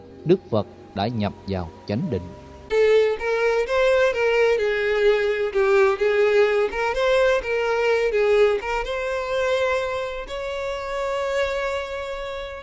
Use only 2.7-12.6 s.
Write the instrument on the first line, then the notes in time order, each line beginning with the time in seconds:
violin
2.70 A4
3.19 A#4
3.66 C5
4.13 A#4
4.58 G#4
5.52 G4
5.98 G#4
6.71 A#4
6.94 C5
7.42 A#4
8.11 G#4
8.61 A#4
8.84 C5
10.27 C#5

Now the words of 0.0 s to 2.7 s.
Đức Phật đã nhập vào chánh định